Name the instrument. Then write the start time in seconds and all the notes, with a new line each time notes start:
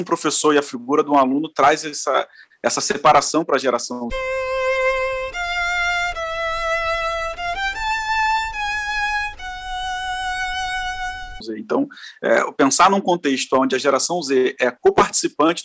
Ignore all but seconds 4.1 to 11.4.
violin
4.10 C5
5.33 F5
6.14 E5
7.36 F5
7.55 G5
7.74 A5
8.52 G#5
9.39 F#5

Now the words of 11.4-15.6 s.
Z. Então, é, pensar num contexto onde a geração Z é coparticipante